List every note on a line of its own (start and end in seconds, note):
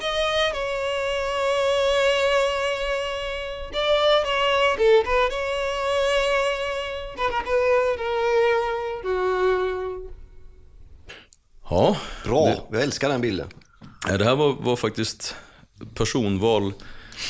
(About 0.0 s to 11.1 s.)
0.00 0.52 D#5
0.52 3.71 C#5
3.73 4.24 D5
4.24 4.77 C#5
4.78 5.04 A4
5.05 5.29 B4
5.29 7.15 C#5
7.17 7.30 B4
7.30 7.43 A#4
7.45 7.96 B4
7.96 9.02 A#4
9.02 10.08 F#4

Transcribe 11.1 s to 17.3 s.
Ja, Bra, Det, jag älskar den bilden. det här var, var faktiskt personval